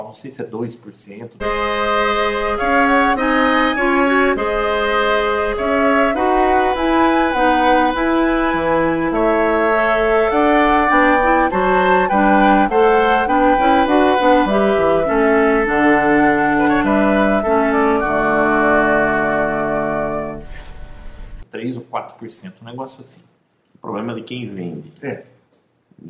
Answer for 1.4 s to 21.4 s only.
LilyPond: <<
  \new Staff \with { instrumentName = "flute" } { \time 4/4 \tempo 4 = 101 dis''2 f''8 fis''8 gis''4~ | gis''4 dis''2 e''4 | fis''4 gis''4 fis''4 gis''4~ | gis''4 e''2 fis''4 |
g''4 a''4 g''4 fis''4 | g''4 fis''4 e''2 | fis''2 e''4. d''8~ | d''1 | }
  \new Staff \with { instrumentName = "oboe" } { \time 4/4 c''2 cis''4 dis''4 | cis''4 c''2 cis''4 | b'1~ | b'4 cis''2 d''4~ |
d''4 c''4 b'4 c''4 | b'2. a'4~ | a'4. b'16 cis''16 b'4 a'4 | fis'1 | }
  \new Staff \with { instrumentName = "clarinet" } { \time 4/4 gis'2. dis'4 | f'8 fis'8 gis'2. | fis'4 e'4 dis'4 e'4~ | e'2 a'2 |
d'8 e'8 fis'4 d'4 a'4 | d'8 e'8 fis'8 d'8 g'4 cis'4 | d'2. cis'4 | a1 | }
  \new Staff \with { instrumentName = "bassoon" } { \time 4/4 gis2 cis'4 c'4 | cis'4 gis2 cis'4 | dis'4 e'4 b4 e'4 | e4 a2 d'4 |
b4 fis4 g4 a4 | b8 cis'8 d'8 b8 g8 e8 a4 | d2 g4 a4 | d1 | }
>>